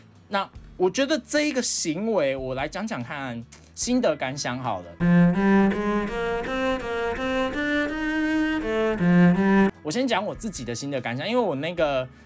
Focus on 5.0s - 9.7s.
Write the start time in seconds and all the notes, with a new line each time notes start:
5.00 F3
5.34 G3
5.73 G#3
6.07 A#3
6.46 C4
6.80 A#3
7.17 C4
7.54 D4
7.89 D#4
8.62 A3
8.99 F3
9.35 G3